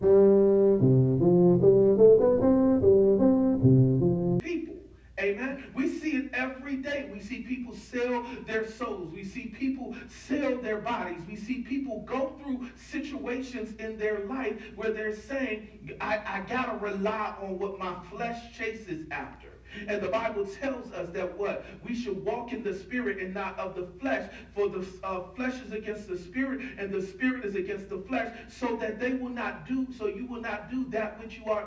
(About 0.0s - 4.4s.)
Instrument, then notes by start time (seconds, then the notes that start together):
tuba
0.01 G3
0.80 C3
1.19 F3
1.61 G3
1.97 A3
2.20 B3
2.41 C4
2.81 G3
3.18 C4
3.62 C3
4.00 F3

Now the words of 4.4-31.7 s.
people. Amen. We see it every day. We see people sell their souls. We see people sell their bodies. We see people go through situations in their life where they're saying, I, I got to rely on what my flesh chases after. And the Bible tells us that what? We should walk in the spirit and not of the flesh. For the uh, flesh is against the spirit and the spirit is against the flesh so that they will not do, so you will not do that which you are,